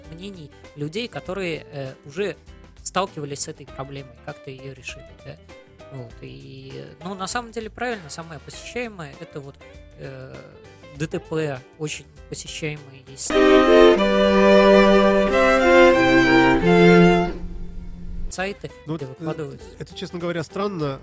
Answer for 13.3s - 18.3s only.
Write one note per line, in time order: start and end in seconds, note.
13.30 13.94 C4
13.30 13.65 D#4
13.30 13.66 G4
13.30 13.96 D#5
13.65 13.98 F4
13.65 13.98 A4
13.94 15.26 G3
13.94 15.62 G4
13.94 15.29 B4
13.94 15.29 D5
15.29 15.93 C4
15.29 16.24 C5
15.29 15.59 E5
15.59 15.95 F4
15.59 15.92 F5
15.93 16.59 C3
15.93 16.61 E4
15.93 16.60 G5
16.24 16.57 A#4
16.60 17.27 F3
16.60 17.28 F4
16.60 17.26 A4
16.60 17.31 F5